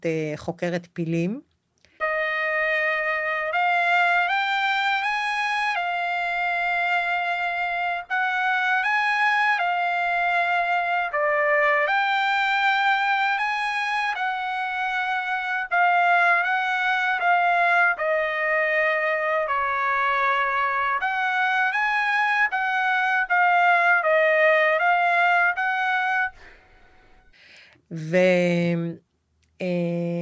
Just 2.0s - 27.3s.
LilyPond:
\new Staff \with { instrumentName = "trumpet" } { \time 4/4 \tempo 4 = 79 dis''2 f''4 g''4 | gis''4 f''2. | fis''4 gis''4 f''2 | d''4 g''2 gis''4 |
fis''2 f''4 fis''4 | f''4 dis''2 cis''4~ | cis''4 fis''4 gis''4 fis''4 | f''4 dis''4 f''4 fis''4 | }